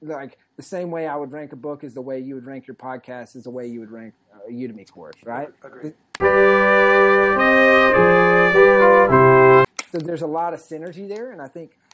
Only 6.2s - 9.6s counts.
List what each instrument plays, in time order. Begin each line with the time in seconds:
6.20 tuba G3, trombone G4, horn B4, trumpet D5
7.34 tuba C4, horn C5, trumpet D#5
7.93 tuba F3, trombone G#4, trumpet D5
8.52 tuba G3, trombone G4, horn B4
8.80 trombone F4
9.08 tuba C3, trombone E4, horn G4, trumpet C5